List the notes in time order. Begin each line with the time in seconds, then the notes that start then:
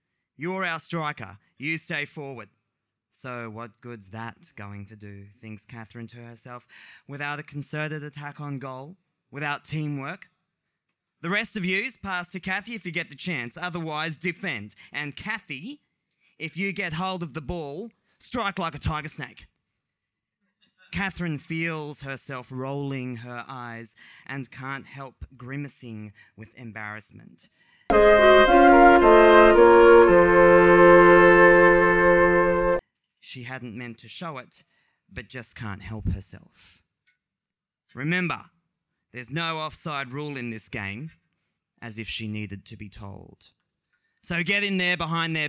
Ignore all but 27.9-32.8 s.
27.90 G#3 G#4 C5 D#5
28.18 F#4
28.46 C#4 F4 F5
28.71 A#4
29.00 A3 C5 D#5
29.54 A#3 A#4 C#5
30.05 F3 A4 C5